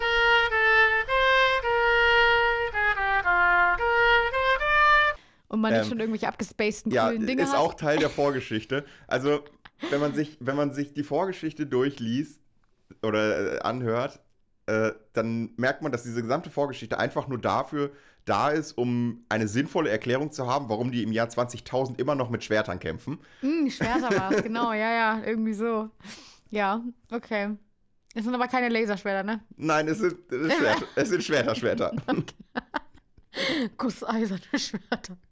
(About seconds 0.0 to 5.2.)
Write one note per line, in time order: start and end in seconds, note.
0.00 0.50 A#4
0.50 1.04 A4
1.08 1.62 C5
1.62 2.71 A#4
2.73 2.95 G#4
2.95 3.22 G4
3.24 3.78 F4
3.78 4.31 A#4
4.31 4.58 C5
4.59 5.13 D5